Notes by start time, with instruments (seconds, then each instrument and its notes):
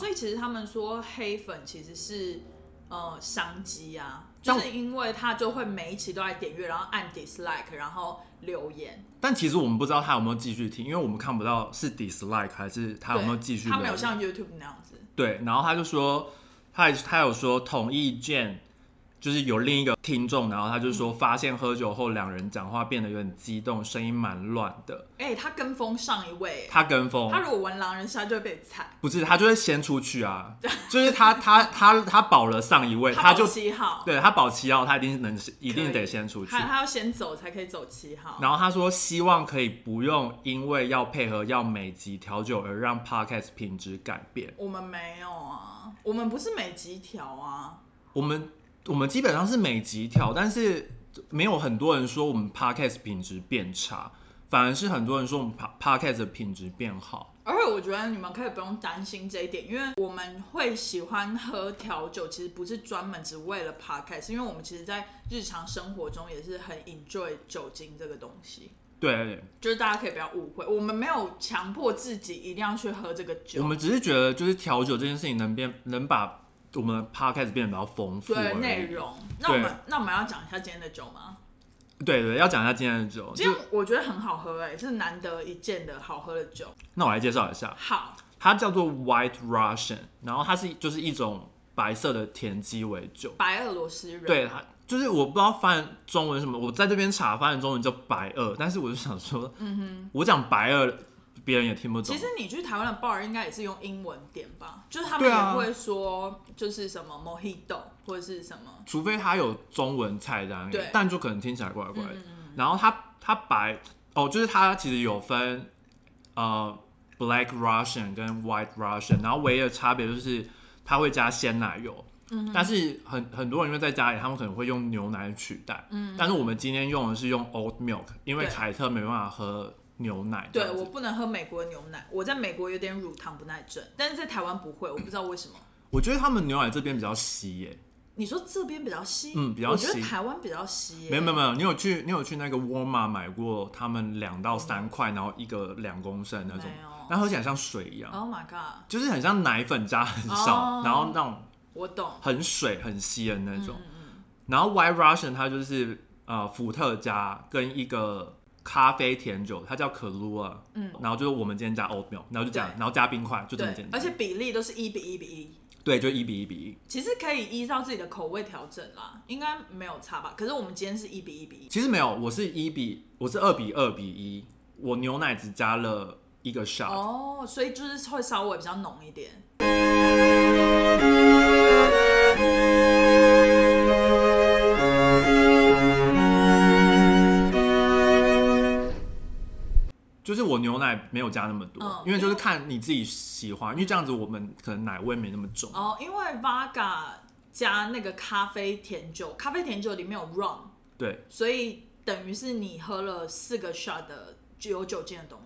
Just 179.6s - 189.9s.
179.60 cello G#3, viola D#4, violin C5 G#5
180.55 violin D#5
180.99 viola C#4, cello C#4, violin G#4 F5
181.42 viola G#4, violin C#5
181.67 cello C4
181.89 cello A#3, viola A#4, violin F#5
182.35 cello G#3, viola D#4, violin C5 G#5
183.87 viola G#4, violin D#5
184.74 cello C#3, violin C#5 F5
185.24 cello C#4, viola C#4, violin G#4
185.69 cello C#3
186.14 cello F#3, violin A#4 F#5
187.51 cello B3, viola B3, violin F#4 D#5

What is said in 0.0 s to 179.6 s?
嗯所以其实他们说黑粉其实是 呃商机啊，就是因为他就会每一期都来点阅，然后按 dislike，然后留言，但其实我们不知道他有没有继续听，因为我们看不到是 dislike 还是他有没有继续对他没有像 YouTube 那样子。对，然后他就说，他也他有说同意见，就是有另一个听众，然后他就说发现喝酒后两人讲话变得有点激动，声音蛮乱的。哎、他跟风上一位，他跟风他，如果玩狼人杀就会被踩，不是他就会先出去啊，就是他他他他保了上一位，他就保七号，对他保七号，他一定能一定得先出去他。他要先走才可以走七号。然后他说，希望可以不用因为要配合要每集调酒而让 podcast 品质改变。我们没有啊，我们不是每集调啊，我们我们基本上是每集调，但是 没有很多人说我们 podcast 品质变差，反而是很多人说我们 podcast 的品质变好。而且我觉得你们可以不用担心这一点，因为我们会喜欢喝调酒，其实不是专门只为了 podcast，因为我们其实在日常生活中也是很 enjoy 酒精这个东西。对，就是大家可以不要误会，我们没有强迫自己一定要去喝这个酒。我们只是觉得就是调酒这件事情能变能把我们的 podcast 变得比较丰富而对。内容，那我们那我们要讲一下今天的酒吗？对对，要讲一下今天的酒。就今天我觉得很好喝哎、是难得一见的好喝的酒。那我来介绍一下，好，它叫做 White Russian，然后它是就是一种白色的甜鸡尾酒。白俄罗斯人，对，它就是我不知道翻中文什么，我在这边查翻的中文叫白俄，但是我就想说，嗯哼，我讲白二，别人也听不懂。其实你去台湾的 bar 应该也是用英文点吧，就是他们也会说就是什么 mojito 或者是什么，除非他有中文菜单对，但就可能听起来怪怪的。然后他他白哦，就是他其实有分呃 Black Russian 跟 White Russian，然后唯一的差别就是 他会加鲜奶油。嗯，但是很很多人因为在家里，他们可能会用牛奶取代。嗯，但是我们今天用的是用 oat milk，因为对凯特没办法喝牛奶这对。我不能喝美国的牛奶，我在美国有点乳糖不耐症，但是在台湾不会，我不知道为什么。我觉得他们牛奶这边比较稀耶、你说这边比较稀，嗯比较我觉得稀台湾比较稀耶、没有没有没有，你有去你有去那个沃尔玛买过他们两到三块，然后一个两公升那种没有，然后喝起来像水一样，Oh my god， 就是很像奶粉加很少，哦然后那种 我懂。很水很稀的那种。嗯 然后 White Russian 它就是呃伏特加跟一个 咖啡甜酒，它叫可露啊，嗯，然后就是我们今天加 oat milk，然后就这样，然后加冰块，就这么对简，单。而且比例都是一比一比一，对，就一比一比一。其实可以依照自己的口味调整啦，应该没有差吧？可是我们今天是一比一比一，其实没有，我是一比我是二比二比一，我牛奶只加了一个 shot，、哦，所以就是会稍微比较浓一点。